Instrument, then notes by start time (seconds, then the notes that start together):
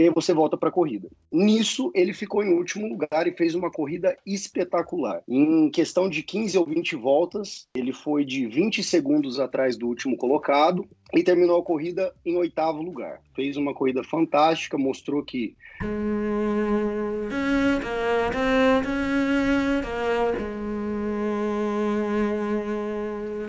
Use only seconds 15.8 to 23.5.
cello
15.81 G#3
17.31 C#4
17.82 A#3
18.33 C4
18.84 C#4
19.83 A#3
20.38 G#3